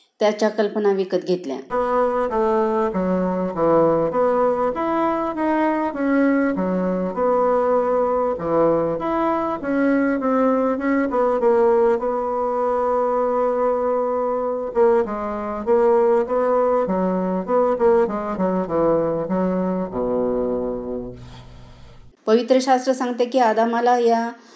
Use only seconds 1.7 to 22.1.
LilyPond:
\new Staff \with { instrumentName = "bassoon" } { \time 4/4 \tempo 4 = 99 b4 a4 fis4 e4 | b4 e'4 dis'4 cis'4 | fis4 b2 e4 | e'4 cis'4 c'4 cis'8 b8 |
ais4 b2.~ | b4. ais8 gis4 ais4 | b4 fis4 b8 ais8 gis8 fis8 | e4 fis4 b,2 | }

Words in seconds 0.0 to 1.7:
त्याच्या कल्पना विकत घेतल्या.